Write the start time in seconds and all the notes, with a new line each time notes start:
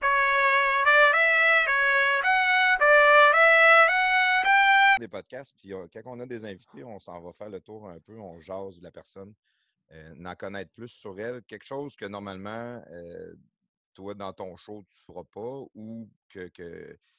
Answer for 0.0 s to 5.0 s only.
0.02 C#5
0.85 D5
1.13 E5
1.66 C#5
2.23 F#5
2.80 D5
3.33 E5
3.88 F#5
4.44 G5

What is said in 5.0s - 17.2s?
des podcasts. Puis euh, quand on a des invités, on s'en va faire le tour un peu, on jase de la personne, euh, d'en connaître plus sur elle. Quelque chose que normalement, euh, toi, dans ton show, tu ne feras pas ou que,